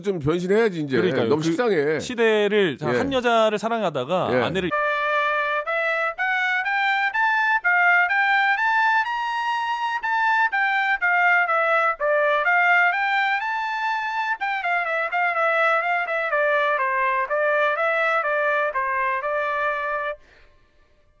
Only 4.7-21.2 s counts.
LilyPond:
\new Staff \with { instrumentName = "trumpet" } { \time 4/4 \tempo 4 = 124 d''2 e''4 fis''4 | g''4 a''4 f''4 g''4 | a''4 ais''2 a''4 | g''4 f''4 e''4 d''4 |
f''4 g''4 a''2 | g''8 f''8 e''8 f''8 e''4 f''8 e''8 | d''4 c''4 d''4 e''4 | d''4 c''4 d''2 | }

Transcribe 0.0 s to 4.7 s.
좀 변신해야지 이제. 그러니까요. 너무 그 식상해. 시대를 자, 예. 한 여자를 사랑하다가 예. 아내를